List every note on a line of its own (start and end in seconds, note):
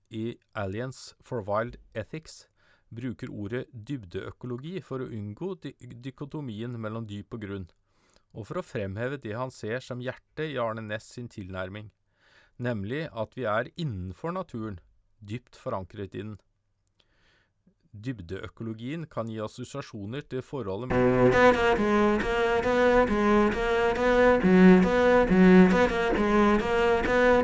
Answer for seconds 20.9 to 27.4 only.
20.90 21.32 B2
21.33 21.54 B3
21.54 21.76 A#3
21.76 22.20 G#3
22.21 22.63 A#3
22.63 23.07 B3
23.08 23.52 G#3
23.53 23.96 A#3
23.96 24.39 B3
24.43 24.83 F#3
24.83 25.27 B3
25.29 25.71 F#3
25.71 25.89 B3
25.89 26.11 A#3
26.16 26.60 G#3
26.60 27.04 A#3
27.06 27.44 B3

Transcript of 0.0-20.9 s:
i Alliance for Wild Ethics bruker ordet dybdeøkologi for å unngå dykotomien mellom dyp og grunn og for å fremheve det han ser som hjertet i Arne Næss sin tilnærming, nemlig at vi er innenfor naturen, dypt forankret i den. Dybdeøkologien kan gi assosiasjoner til forholdet